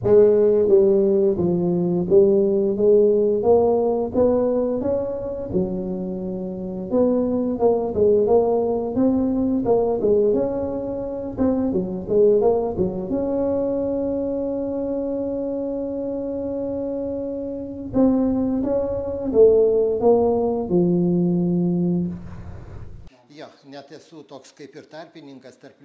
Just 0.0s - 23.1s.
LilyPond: \new Staff \with { instrumentName = "tuba" } { \time 4/4 \tempo 4 = 87 gis4 g4 f4 g4 | gis4 ais4 b4 cis'4 | fis2 b4 ais8 gis8 | ais4 c'4 ais8 gis8 cis'4~ |
cis'8 c'8 fis8 gis8 ais8 fis8 cis'4~ | cis'1~ | cis'2 c'4 cis'4 | a4 ais4 f2 | }